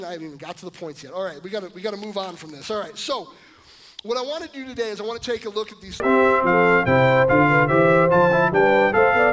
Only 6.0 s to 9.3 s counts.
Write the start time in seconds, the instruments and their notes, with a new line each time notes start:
6.00 tuba C4, trombone C4, horn G4, trumpet E5
6.43 tuba F3, trumpet F5
6.49 horn A4
6.85 tuba C3, trombone E4, horn C5, trumpet G5
7.28 tuba D3, trombone F4, trumpet F5
7.49 horn B4
7.67 tuba E3, trombone G4, horn C5, trumpet E5
8.10 tuba F3, trombone F4, trumpet A5
8.32 trombone E4
8.51 tuba G3, trombone D4, horn B4, trumpet G5
8.92 tuba A3, trombone A4, horn C5, trumpet F5
9.14 tuba B3, horn D5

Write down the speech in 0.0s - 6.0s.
And I haven't even got to the points yet. All right, we gotta, we gotta move on from this. All right, so what I want to do today is I want to take a look at these